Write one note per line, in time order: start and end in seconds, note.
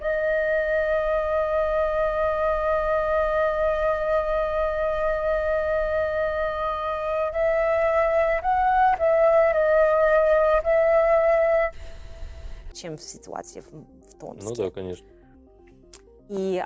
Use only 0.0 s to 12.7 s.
0.00 7.32 D#5
7.32 8.41 E5
8.41 8.96 F#5
8.98 9.53 E5
9.53 10.62 D#5
10.63 11.72 E5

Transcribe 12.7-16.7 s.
чем ситуация в, в Томске. Ну да, конечно. И